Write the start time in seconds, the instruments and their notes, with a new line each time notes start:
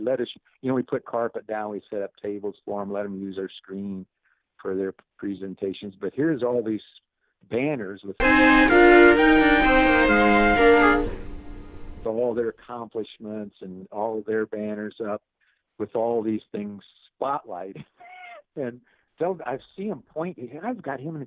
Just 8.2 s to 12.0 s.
8.20 cello C4, viola D#4 C5, trumpet G#5
8.68 cello D4, viola F4 A#4, trumpet F5
9.16 cello D#4, viola D#4, trumpet G5
9.40 cello D4
9.63 cello C4, viola C5
9.86 cello A#3
10.07 cello G#3, trumpet F5
10.56 cello A#3, viola D4 A#4
10.80 viola G#4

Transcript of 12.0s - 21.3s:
all their accomplishments and all their banners up with all these things spotlight. and they'll, I see him point. I've got him in the